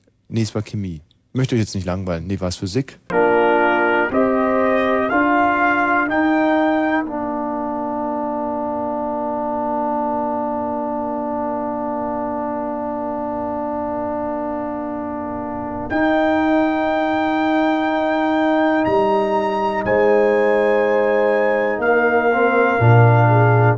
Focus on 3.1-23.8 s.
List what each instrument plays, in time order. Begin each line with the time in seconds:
3.10 tuba A#3, trombone D4, horn F4, trumpet A#4
4.11 tuba C4, trombone G4, horn C5, trumpet D#5
5.07 tuba D4, trombone F4, horn A#4, trumpet F5
6.07 trombone D#4, tuba D#4, trumpet G5
7.03 tuba A#3, trombone D4, trumpet F5
15.89 tuba D#4, trombone D#4, trumpet G5
18.84 tuba G3, trumpet A#5
19.84 tuba G#3, horn C5, trumpet G#5
21.78 tuba A#3, horn A#4, trumpet F5
22.33 trombone C4
22.78 tuba A#2, trombone D4
23.28 horn G#4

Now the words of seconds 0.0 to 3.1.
nee, es war Chemie, möchte euch jetzt nicht langweilen, nee, war es Physik?